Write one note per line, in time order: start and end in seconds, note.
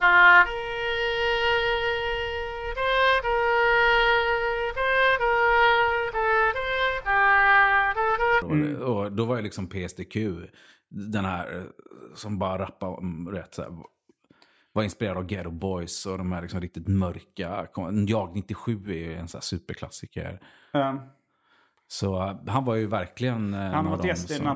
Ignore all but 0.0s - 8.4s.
0.00 0.44 F4
0.44 2.75 A#4
2.75 3.22 C5
3.23 4.73 A#4
4.76 5.19 C5
5.19 6.11 A#4
6.13 6.54 A4
6.54 7.00 C5
7.05 7.95 G4
7.95 8.18 A4
8.18 8.41 A#4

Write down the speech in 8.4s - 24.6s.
Och, och då var ju liksom PSDQ, den här eh, som bara rappade om, rätt så här, var inspirerad av Ghetto Boys och de här liksom riktigt mörka. Jag 97 är ju en sån här superklassiker. Eh, Så eh, han var ju verkligen en han av var dem gäst i den här